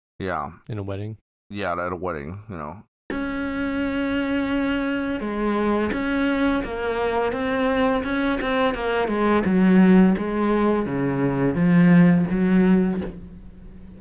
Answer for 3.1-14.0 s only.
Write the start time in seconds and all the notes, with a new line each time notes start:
3.10 C#4
5.20 G#3
5.92 C#4
6.64 A#3
7.32 C4
8.03 C#4
8.41 C4
8.74 A#3
9.07 G#3
9.45 F#3
10.17 G#3
10.86 C#3
11.54 F3
12.30 F#3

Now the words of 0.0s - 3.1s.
Yeah, in a wedding. yeah, at a wedding. You know,